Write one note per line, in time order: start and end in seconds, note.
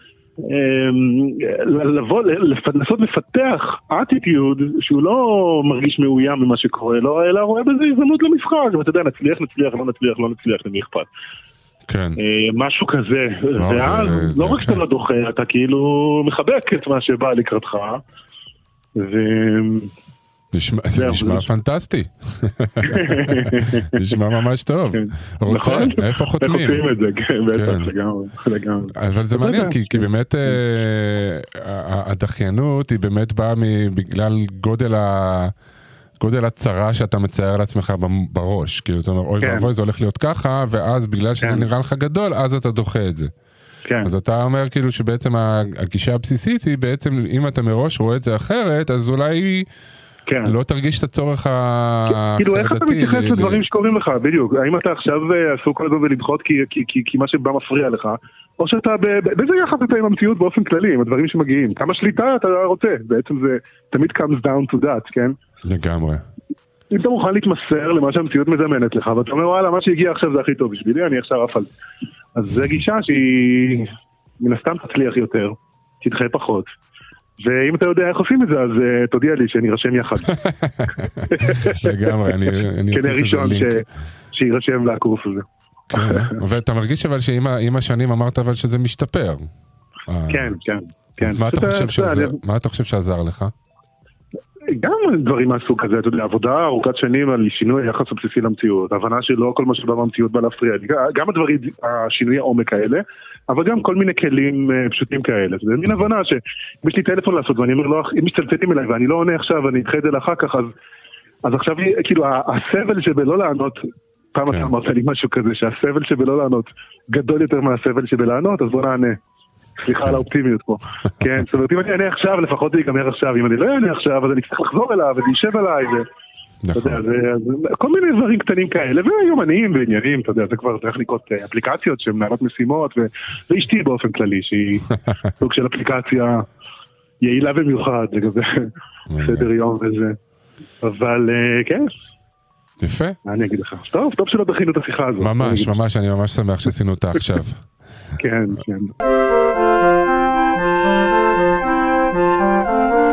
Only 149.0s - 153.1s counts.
149.00 149.27 C4
149.00 149.54 G4
149.00 153.12 C5
149.00 149.53 E5
149.28 149.53 A#3
149.53 149.79 A3
149.53 150.31 F4
149.53 150.04 F5
149.80 150.05 F3
150.05 150.54 C4
150.05 150.57 G5
150.31 150.57 E4
150.54 150.80 F3
150.54 151.62 F4
150.54 151.60 A5
150.82 151.08 G3
151.09 151.35 A3
151.35 151.60 F3
151.60 152.11 C4
151.60 152.12 E4
151.60 152.12 G5
152.11 152.37 F3
152.11 152.64 F4
152.11 152.38 A5
152.38 152.64 G3
152.38 152.64 G5
152.64 152.88 A3
152.64 152.92 C4
152.64 153.12 F5
152.88 153.12 A#3
152.88 153.12 D4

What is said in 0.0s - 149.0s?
אמ, לבוא, לנסות לפתח אטיטיוד שהוא לא מרגיש מאוים ממה שקורה לו, אלא רואה בזה הזדמנות למשחק, ואתה יודע, נצליח, נצליח, לא נצליח, לא נצליח, למי אכפת. כן. אה, משהו כזה, זה- ואז לא רק שאתה. לא דוחה, אתה כאילו מחבק את מה שבא לקראתך. נשמע- זה נשמע פנטסטי. נשמע ממש טוב. כן. רוצה, נכון? איפה חותמים? כן, כן. אבל זה מעניין, כי, כי באמת אה, הדחיינות היא באמת באה בגלל גודל ה... גודל הצרה שאתה מצייר לעצמך בראש, כאילו אתה אומר אוי. ואבוי זה הולך להיות ככה, ואז בגלל שזה. נראה לך גדול, אז אתה דוחה את זה. כן, אז אתה אומר כאילו שבעצם הגישה הבסיסית היא בעצם אם אתה מראש רואה את זה אחרת, אז אולי כן. לא תרגיש את הצורך החרדתי. כאילו איך אתה מתייחס לדברים שקורים לך, בדיוק, האם אתה עכשיו אה, עסוק כל הזמן בלדחות כי- מה שבא מפריע לך, או שאתה, באיזה יחס אתה עם המציאות באופן כללי, עם הדברים שמגיעים, כמה שליטה אתה רוצה, בעצם זה תמיד comes down to that, כן? לגמרי. אם אתה מוכן להתמסר למה שהמציאות מזמנת לך, ואתה אומר וואלה, מה שהגיע עכשיו זה הכי טוב בשבילי, אני עכשיו עף על זה. אז זו גישה שהיא מן הסתם תצליח יותר, תדחה פחות. ואם אתה יודע איך עושים את זה, אז uh, תודיע לי שנירשם יחד. לגמרי, אני, אני כדי אוסיף איזה ראשון ש... לינק. שיירשם לקורס הזה. כן, אבל אתה מרגיש אבל שעם השנים אמרת אבל שזה משתפר. אה, כן, כן. כן. אז מה אתה חושב שעזר לך? גם דברים מהסוג הזה, אתה יודע, עבודה ארוכת שנים על שינוי היחס הבסיסי למציאות, הבנה שלא כל מה שבא מהמציאות בא להפריע לי, גם הדברים, השינויי העומק האלה, אבל גם כל מיני כלים אה, פשוטים כאלה, זה מין הבנה שאם יש לי טלפון לעשות ואני אומר, לא, אם מצטלצלים אליי ואני לא עונה עכשיו ואני אדחה את זה לאחר כך, אז, אז עכשיו, כאילו, הסבל שבלא לענות, פעם כן. אתה אמרת לי משהו כזה, שהסבל שבלא לענות גדול יותר מהסבל שבלענות, אז בוא נענה. סליחה על האופטימיות פה. כן, זאת אומרת, אם אני אענה עכשיו, לפחות זה ייגמר עכשיו. אם אני לא אענה עכשיו, אז אני צריך לחזור אליו, וזה יישב עליי, ו... אתה יודע, נכון. זה, כל מיני דברים קטנים כאלה, ויומניים ועניינים, אתה יודע, זה כבר צריך לקרות אה, אפליקציות שמנהלות משימות. ואשתי באופן כללי, שהיא סוג של אפליקציה יעילה במיוחד לגבי סדר יום וזה. אבל אה, כן, יפה, מה אני אגיד לך? טוב, טוב שלא דחינו את השיחה הזאת. ממש, ממש, אני ממש שמח שעשינו אותה עכשיו. כן, כן.